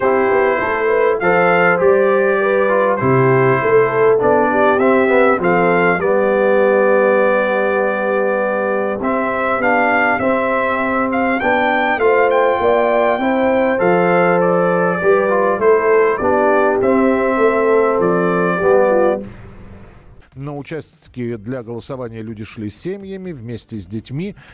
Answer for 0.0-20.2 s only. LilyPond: <<
  \new Staff \with { instrumentName = "trumpet" } { \time 4/4 \tempo 4 = 100 c''2 f''4 d''4~ | d''4 c''2 d''4 | e''4 f''4 d''2~ | d''2. e''4 |
f''4 e''4. f''8 g''4 | f''8 g''2~ g''8 f''4 | d''2 c''4 d''4 | e''2 d''2 | }
  \new Staff \with { instrumentName = "horn" } { \time 4/4 g'4 a'8 b'8 c''2 | b'4 g'4 a'4. g'8~ | g'4 a'4 g'2~ | g'1~ |
g'1 | c''4 d''4 c''2~ | c''4 b'4 a'4 g'4~ | g'4 a'2 g'8 f'8 | }
  \new Staff \with { instrumentName = "trombone" } { \time 4/4 e'2 a'4 g'4~ | g'8 f'8 e'2 d'4 | c'8 b8 c'4 b2~ | b2. c'4 |
d'4 c'2 d'4 | f'2 e'4 a'4~ | a'4 g'8 f'8 e'4 d'4 | c'2. b4 | }
  \new Staff \with { instrumentName = "tuba" } { \time 4/4 c'8 b8 a4 f4 g4~ | g4 c4 a4 b4 | c'4 f4 g2~ | g2. c'4 |
b4 c'2 b4 | a4 ais4 c'4 f4~ | f4 g4 a4 b4 | c'4 a4 f4 g4 | }
>>